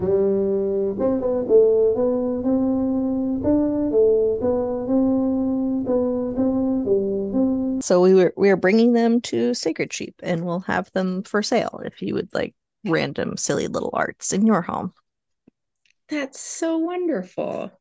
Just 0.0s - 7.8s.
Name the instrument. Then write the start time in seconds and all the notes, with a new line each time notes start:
tuba
0.00 G3
0.99 C4
1.21 B3
1.48 A3
1.95 B3
2.43 C4
3.43 D4
3.91 A3
4.41 B3
4.87 C4
5.86 B3
6.36 C4
6.85 G3
7.32 C4